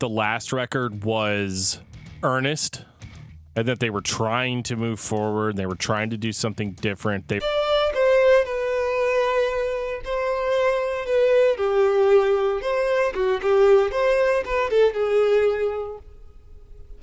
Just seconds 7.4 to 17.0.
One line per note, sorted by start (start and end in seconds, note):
7.40 7.92 D5
7.94 8.44 C5
8.44 10.01 B4
10.04 11.05 C5
11.05 11.57 B4
11.57 12.61 G4
12.61 13.13 C5
13.14 13.40 F#4
13.42 13.91 G4
13.91 14.43 C5
14.44 14.70 B4
14.70 14.93 A4
14.93 15.98 G#4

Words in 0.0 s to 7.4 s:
the last record was earnest and that they were trying to move forward. They were trying to do something different. They